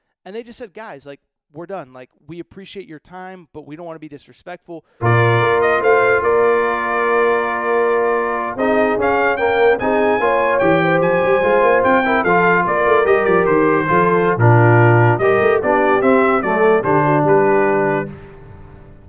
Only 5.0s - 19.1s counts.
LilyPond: <<
  \new Staff \with { instrumentName = "trumpet" } { \time 4/4 \tempo 4 = 147 d''4. dis''8 f''4 d''4~ | d''1~ | d''8. dis''4 f''4 g''4 gis''16~ | gis''4.~ gis''16 g''4 gis''4~ gis''16~ |
gis''8. g''4 f''4 d''4 dis''16~ | dis''16 d''8 c''2~ c''16 ais'4~ | ais'4 dis''4 d''4 e''4 | d''4 c''4 b'2 | }
  \new Staff \with { instrumentName = "horn" } { \time 4/4 ais'2 c''4 ais'4~ | ais'1~ | ais'8. gis'2 ais'4 gis'16~ | gis'8. cis''4. c''4.~ c''16~ |
c''4~ c''16 ais'8 a'4 ais'4~ ais'16~ | ais'4.~ ais'16 a'4~ a'16 f'4~ | f'4 ais'4 g'2 | a'4 g'8 fis'8 g'2 | }
  \new Staff \with { instrumentName = "trombone" } { \time 4/4 f'1~ | f'1~ | f'8. dis'4 cis'4 ais4 dis'16~ | dis'8. f'4 g'2 f'16~ |
f'4~ f'16 e'8 f'2 g'16~ | g'4.~ g'16 f'4~ f'16 d'4~ | d'4 g'4 d'4 c'4 | a4 d'2. | }
  \new Staff \with { instrumentName = "tuba" } { \time 4/4 ais,4 ais4 a4 ais4~ | ais1~ | ais8. c'4 cis'2 c'16~ | c'8. ais4 e4 f8 g8 gis16~ |
gis16 ais8 c'4 f4 ais8 a8 g16~ | g16 f8 dis4 f4~ f16 ais,4~ | ais,4 g8 a8 b4 c'4 | fis4 d4 g2 | }
>>